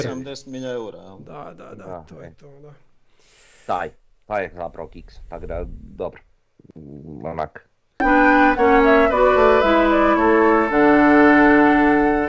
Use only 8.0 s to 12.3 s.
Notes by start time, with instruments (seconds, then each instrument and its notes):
8.00 bassoon B3, clarinet D4, oboe B4, flute G5
8.54 bassoon A#3, clarinet C#4, oboe C#5, flute F#5
8.84 flute E5
9.09 bassoon B3, clarinet F#4, oboe B4, flute D5
9.35 bassoon A3
9.60 bassoon G#3, clarinet E4, flute E5
9.91 flute D5
10.15 bassoon A3, oboe A4, flute C#5
10.69 bassoon D3, clarinet D4, flute F#5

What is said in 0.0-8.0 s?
70 milja eura. Da, da, da, Da, to je e. to, da. Taj, taj je zapravo kiks, tako da dobro, onak,